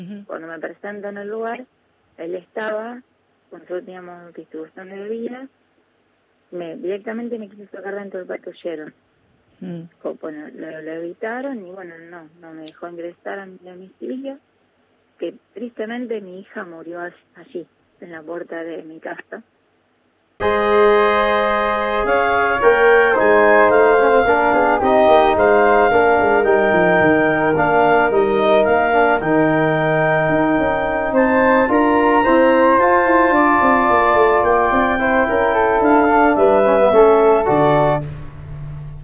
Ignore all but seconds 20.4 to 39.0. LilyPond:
<<
  \new Staff \with { instrumentName = "clarinet" } { \time 4/4 \tempo 4 = 109 dis''2. f''4 | g''4 gis''4 f''2 | dis''4 f''2 g''4~ | g''4 f''4 dis''4 f''4 |
g''2.~ g''8 a''8~ | a''8 ais''2 a''4.~ | a''4. g''2~ g''8 | f''4 e''2 d''4 | }
  \new Staff \with { instrumentName = "flute" } { \time 4/4 c''2. cis''4~ | cis''4 c''2 ais'8 gis'8 | g'4 c''4 ais'2~ | ais'1~ |
ais'2.~ ais'8 c''8~ | c''8 ais'4 c''2 d''8~ | d''2~ d''8 c''8 ais'8 a'8~ | a'4 b'4 a'2 | }
  \new Staff \with { instrumentName = "trombone" } { \time 4/4 gis'1 | ais'4 dis'4. cis'16 c'16 d'4 | dis'2 d'4 dis'4~ | dis'4 d'4 dis'4. d'8 |
dis'1~ | dis'8 f'4 c'4 f'4.~ | f'2~ f'8 e'4.~ | e'8 d'4 cis'16 b16 cis'4 fis'4 | }
  \new Staff \with { instrumentName = "tuba" } { \time 4/4 gis2. cis'4 | ais4 gis4 a4 ais8 b8 | c'8 ais8 gis4 ais8 gis8 g8 f8 | dis4 ais4 g4 ais4 |
dis2 dis'8 cis'4 c'8~ | c'8 d'4 e'4 f'8 e'8 d'8 | c'8 ais8 a8 ais8 c'4 cis'4 | d'4 g4 a4 d4 | }
>>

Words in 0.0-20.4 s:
Cuando me presento en el lugar, él estaba, nosotros teníamos distribución de bebidas, me, directamente me quiso sacar dentro del patrullero. Co- Bueno, lo, lo evitaron y bueno, no, no me dejó ingresar a mi domicilio, que tristemente mi hija murió all- allí, en la puerta de mi casa.